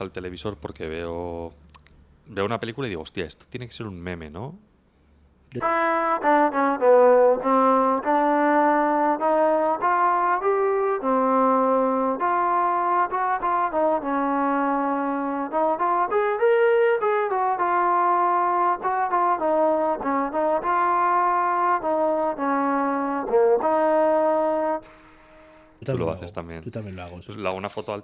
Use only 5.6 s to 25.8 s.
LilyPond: \new Staff \with { instrumentName = "trombone" } { \time 4/4 \tempo 4 = 100 e'4 d'8 cis'8 b4 c'4 | d'2 dis'4 f'4 | g'4 c'2 f'4~ | f'8 fis'8 f'8 dis'8 cis'2~ |
cis'8 dis'8 f'8 gis'8 ais'4 gis'8 fis'8 | f'2 fis'8 f'8 dis'4 | cis'8 dis'8 f'2 dis'4 | cis'4. ais8 dis'2 | }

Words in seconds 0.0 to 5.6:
al televisor porque veo, veo una película y digo, hostia, esto tiene que ser un meme, ¿no? Yo